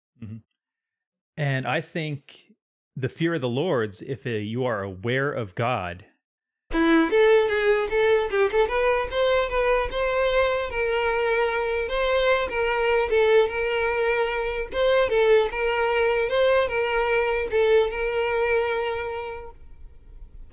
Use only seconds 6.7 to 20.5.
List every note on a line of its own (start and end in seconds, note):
6.72 7.10 E4
7.10 7.48 A4
7.48 7.88 G#4
7.89 8.29 A4
8.30 8.50 G4
8.51 8.68 A4
8.68 9.08 B4
9.11 9.49 C5
9.49 9.89 B4
9.91 10.70 C5
10.70 11.88 A#4
11.88 12.48 C5
12.49 13.09 A#4
13.10 13.48 A4
13.48 14.68 A#4
14.72 15.09 C5
15.09 15.49 A4
15.51 16.29 A#4
16.29 16.68 C5
16.68 17.48 A#4
17.51 17.90 A4
17.90 19.50 A#4